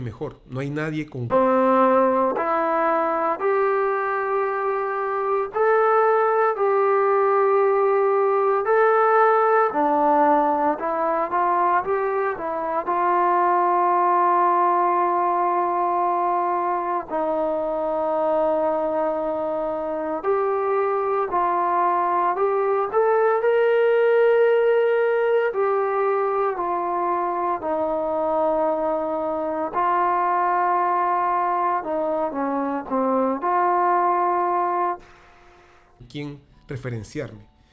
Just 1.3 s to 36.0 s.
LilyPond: \new Staff \with { instrumentName = "trombone" } { \time 4/4 \tempo 4 = 57 c'4 e'4 g'2 | a'4 g'2 a'4 | d'4 e'8 f'8 g'8 e'8 f'4~ | f'2. dis'4~ |
dis'2 g'4 f'4 | g'8 a'8 ais'2 g'4 | f'4 dis'2 f'4~ | f'4 dis'8 cis'8 c'8 f'4. | }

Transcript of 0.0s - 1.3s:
mejor. No hay nadie con